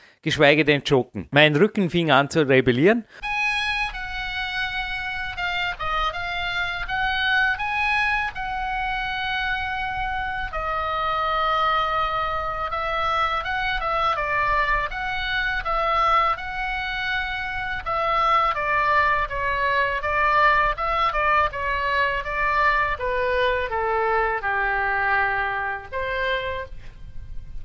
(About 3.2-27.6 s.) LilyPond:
\new Staff \with { instrumentName = "oboe" } { \time 4/4 \tempo 4 = 82 gis''4 fis''2 f''8 dis''8 | f''4 fis''4 gis''4 fis''4~ | fis''2 dis''2~ | dis''4 e''4 fis''8 e''8 d''4 |
fis''4 e''4 fis''2 | e''4 d''4 cis''4 d''4 | e''8 d''8 cis''4 d''4 b'4 | a'4 g'2 c''4 | }